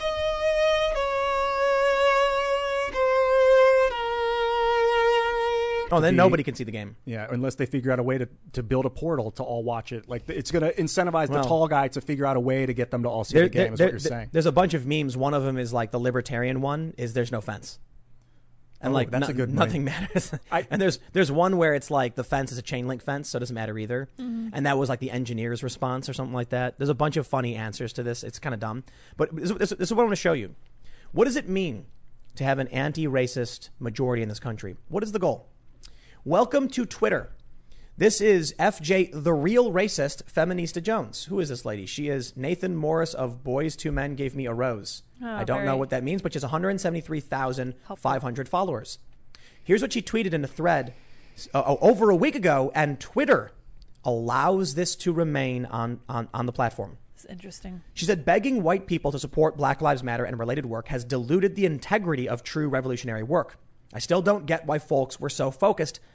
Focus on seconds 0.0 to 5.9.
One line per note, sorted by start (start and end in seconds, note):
0.00 0.94 D#5
0.94 2.91 C#5
2.93 3.90 C5
3.90 5.87 A#4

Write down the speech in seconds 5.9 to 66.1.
Oh, then the- nobody can see the game. Yeah, unless they figure out a way to, to build a portal to all watch it. Like it's going to incentivize Well- the tall guy to figure out a way to get them to all see There- the game. there- is there- what you're saying. There's a bunch of memes. One of them is like the libertarian one is there's no fence. And Oh, like that's no- a good one. nothing matters. I- and there's there's one where it's like the fence is a chain link fence, so it doesn't matter either. Mm-hmm. And that was like the engineer's response or something like that. There's a bunch of funny answers to this. It's kind of dumb, but this, this, this is what I want to show you. What does it mean to have an anti-racist majority in this country? What is the goal? Welcome to Twitter. This is FJ, the real racist, Feminista Jones. Who is this lady? She is Nathan Morris of Boyz II Men Gave Me a Rose. Oh, I don't know what that means, but she has 173,500 followers. Here's what she tweeted in a thread uh, over a week ago, and Twitter allows this to remain on, on, on the platform. It's interesting. She said begging white people to support Black Lives Matter and related work has diluted the integrity of true revolutionary work. I still don't get why folks were so focused